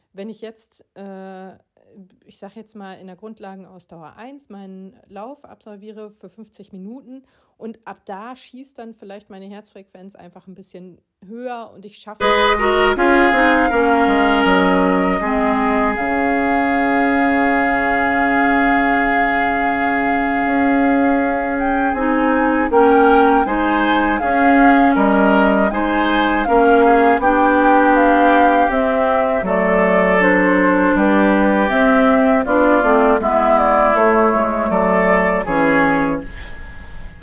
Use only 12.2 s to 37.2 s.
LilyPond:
<<
  \new Staff \with { instrumentName = "flute" } { \time 4/4 \tempo 4 = 80 dis''4 f''2 dis''4~ | dis''4 f''2.~ | f''1~ | f''8 g''8 gis''4 g''4 gis''4 |
f''4 dis''4 gis''4 f''4 | g''4 f''4 e''4 d''4 | c''4 b'4 e''4 d''4 | e''8 d''8 cis''4 d''4 cis''4 | }
  \new Staff \with { instrumentName = "oboe" } { \time 4/4 b'8 ais'8 gis'4 ais'2 | gis'1~ | gis'1~ | gis'2 ais'4 c''4 |
gis'4 ais'4 c''4 ais'8 gis'8 | g'2. a'4~ | a'4 g'2 f'4 | e'2 a'4 gis'4 | }
  \new Staff \with { instrumentName = "clarinet" } { \time 4/4 gis'8 fis'8 f'8 dis'8 cis'2 | c'4 cis'2.~ | cis'1~ | cis'4 dis'4 cis'4 dis'4 |
cis'2 dis'4 cis'4 | d'2 c'4 a4 | d'2 c'4 d'8 c'8 | b4 a2 cis'4 | }
  \new Staff \with { instrumentName = "bassoon" } { \time 4/4 gis4 cis'8 c'8 ais8 gis8 fis4 | gis4 cis2.~ | cis2. cis'4~ | cis'4 c'4 ais4 gis4 |
cis'4 g4 gis4 ais4 | b2 c'4 fis4~ | fis4 g4 c'4 b8 a8 | gis4 a8 gis8 fis4 e4 | }
>>